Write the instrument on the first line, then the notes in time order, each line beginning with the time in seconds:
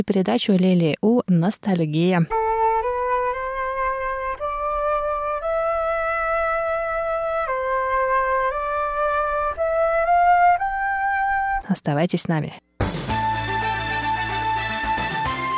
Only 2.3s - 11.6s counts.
flute
2.30 A4
2.82 B4
3.33 C5
4.39 D5
5.41 E5
7.47 C5
8.50 D5
9.57 E5
10.05 F5
10.58 G5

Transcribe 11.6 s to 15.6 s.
Оставайтесь с нами.